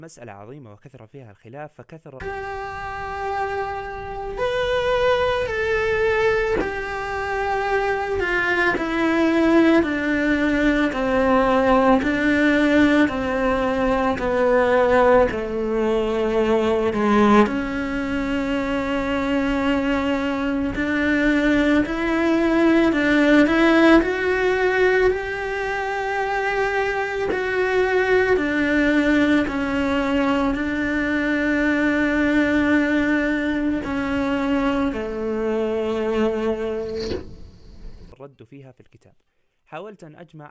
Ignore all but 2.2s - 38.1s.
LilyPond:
\new Staff \with { instrumentName = "cello" } { \time 4/4 \tempo 4 = 55 g'2 b'4 a'4 | g'4. f'8 e'4 d'4 | c'4 d'4 c'4 b4 | a4. gis8 cis'2~ |
cis'4 d'4 e'4 d'8 e'8 | fis'4 g'2 fis'4 | d'4 cis'4 d'2~ | d'4 cis'4 a2 | }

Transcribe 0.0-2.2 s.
مسألة عظيمة وكثر فيها الخلاف فكثر